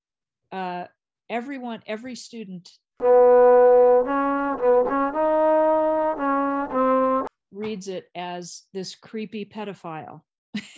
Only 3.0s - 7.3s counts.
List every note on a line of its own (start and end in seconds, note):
3.00 4.05 B3
4.05 4.58 C#4
4.58 4.85 B3
4.88 5.13 C#4
5.13 6.17 D#4
6.17 6.70 C#4
6.71 7.24 C4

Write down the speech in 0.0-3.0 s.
uh everyone every student